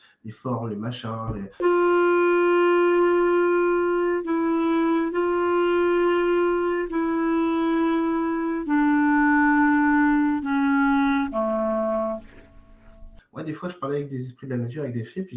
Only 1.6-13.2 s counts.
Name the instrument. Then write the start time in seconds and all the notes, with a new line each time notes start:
clarinet
1.60 F4
4.24 E4
5.11 F4
6.89 E4
8.66 D4
10.42 C#4
11.31 A3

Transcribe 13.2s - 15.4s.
Ouais, des fois, je parlais avec des esprits de la nature, avec des faits, puis